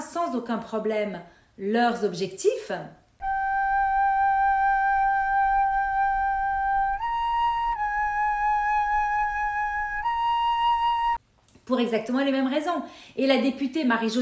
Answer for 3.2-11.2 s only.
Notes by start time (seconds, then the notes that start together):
3.20 G5
6.98 A#5
7.75 G#5
10.02 A#5